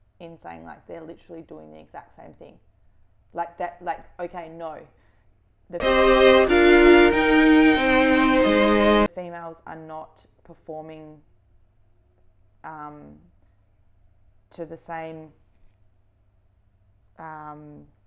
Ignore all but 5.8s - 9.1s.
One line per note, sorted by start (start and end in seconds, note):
5.80 6.46 C4
5.80 6.47 G4
5.80 6.46 C5
5.80 6.45 D#5
6.47 7.12 D4
6.47 7.12 F4
6.47 7.78 A#4
6.47 7.11 F5
7.11 9.06 D#4
7.11 7.76 D#4
7.11 8.41 G5
7.76 8.41 C4
7.76 9.06 C5
8.42 9.06 G#3
8.42 9.06 D#5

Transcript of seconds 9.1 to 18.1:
females are not performing um, to the same um,